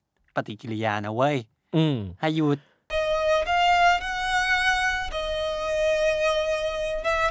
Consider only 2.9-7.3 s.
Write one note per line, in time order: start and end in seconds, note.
2.90 3.45 D#5
3.45 4.00 F5
4.00 5.10 F#5
5.11 7.04 D#5
7.04 7.31 E5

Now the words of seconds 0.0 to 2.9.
ปฏิกิริยานะเว้ยอืมถ้ายู